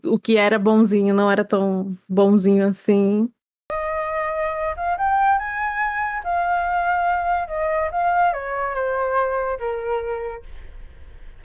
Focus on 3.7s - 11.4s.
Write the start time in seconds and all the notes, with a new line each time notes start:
3.70 D#5
4.76 F5
4.97 G5
5.38 G#5
6.23 F5
7.47 D#5
7.91 F5
8.33 C#5
8.74 C5
9.59 A#4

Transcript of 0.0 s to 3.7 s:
o que era bonzinho não era tão bonzinho assim.